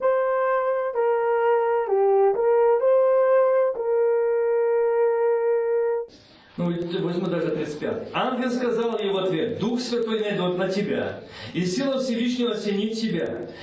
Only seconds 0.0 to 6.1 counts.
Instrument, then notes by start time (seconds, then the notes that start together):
horn
0.00 C5
0.94 A#4
1.87 G4
2.34 A#4
2.80 C5
3.75 A#4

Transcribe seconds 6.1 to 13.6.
Ну, возьму даже 35. Ангел сказал ей в ответ, Дух Святой найдет на тебя, и сила Всевышнего осенит тебя.